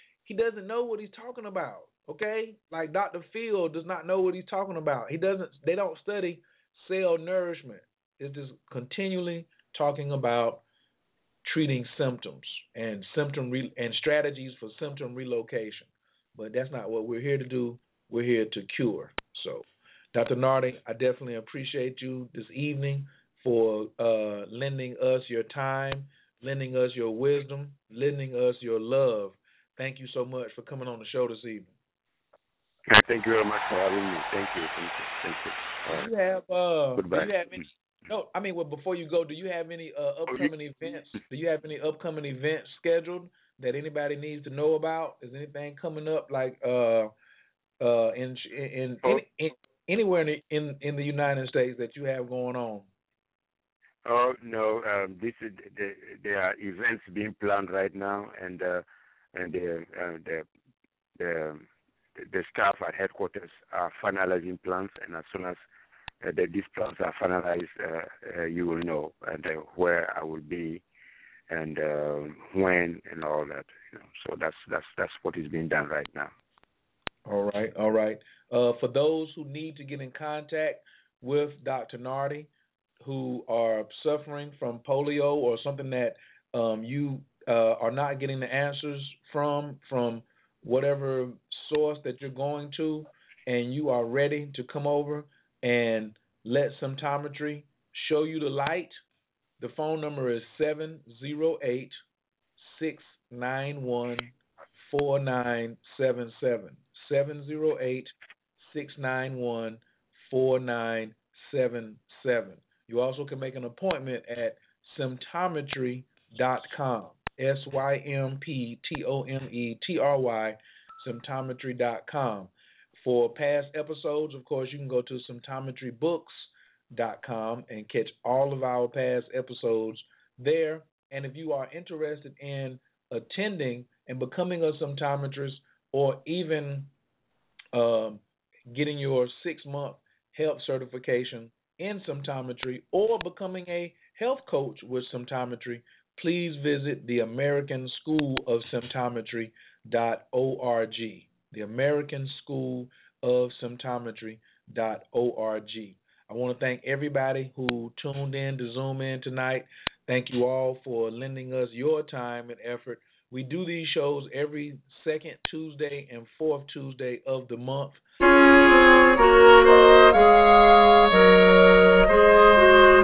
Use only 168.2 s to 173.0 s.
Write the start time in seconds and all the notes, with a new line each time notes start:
168.20 C#4 F4 G#4 C#5
168.69 C4
169.17 A#3 F#4 A#4
169.65 C5 D#5
170.12 G#3 G#4 C#5 F5
171.09 F#3 A#4 D#5
172.08 G#3 G#4 C5
172.56 F#4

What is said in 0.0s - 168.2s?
he doesn't know what he's talking about. Okay, like Dr. Phil does not know what he's talking about. He doesn't. They don't study cell nourishment. It's just continually talking about treating symptoms and symptom re- and strategies for symptom relocation. But that's not what we're here to do. We're here to cure. So, Dr. Nartey, I definitely appreciate you this evening for uh, lending us your time, lending us your wisdom, lending us your love. Thank you so much for coming on the show this evening. Thank you very much for having me. Thank you. Thank you. Thank you. Right. You have uh, Goodbye. You have any, no, I mean, well, before you go, do you have any uh, upcoming events? Do you have any upcoming events scheduled that anybody needs to know about? Is anything coming up like uh, uh, in in, in, in anywhere in, the, in in the United States that you have going on? Oh no, um, this is the, there are events being planned right now, and uh, and the, uh, the the the staff at headquarters are finalizing plans, and as soon as uh, the, these plans are finalized, uh, uh, you will know and uh, where I will be, and when, and all that. You know, so that's that's that's what is being done right now. All right, all right. For those who need to get in contact with Dr. Nartey, who are suffering from polio or something that um, you uh, are not getting the answers from, from whatever source that you're going to, and you are ready to come over and let symptometry show you the light, the phone number is 708 691 4977. 708 691 4977. You also can make an appointment at symptometry.com. S Y M P T O M E T R Y, symptometry.com. For past episodes, of course, you can go to symptometrybooks.com and catch all of our past episodes there. And if you are interested in attending and becoming a symptometrist or even um, getting your six month health certification in symptometry or becoming a health coach with symptometry, please visit the American School of Symptometry.org. The American School of Symptometry.org. I want to thank everybody who tuned in to Zoom in tonight. Thank you all for lending us your time and effort. We do these shows every second Tuesday and fourth Tuesday of the month.